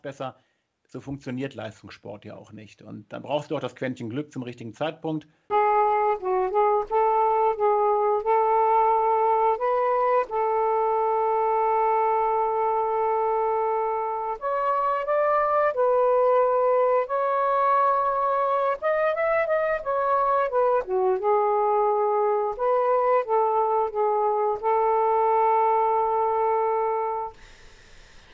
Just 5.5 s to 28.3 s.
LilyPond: \new Staff \with { instrumentName = "saxophone" } { \time 4/4 \tempo 4 = 88 gis'4 fis'8 gis'8 a'4 gis'4 | a'2 b'4 a'4~ | a'1~ | a'4 cis''4 d''4 b'4~ |
b'4 cis''2~ cis''8 dis''8 | e''8 dis''8 cis''4 b'8 fis'8 gis'4~ | gis'4 b'4 a'4 gis'4 | a'1 | }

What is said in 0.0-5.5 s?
besser. So funktioniert Leistungssport ja auch nicht. Und dann brauchst du auch das Quäntchen Glück zum richtigen Zeitpunkt.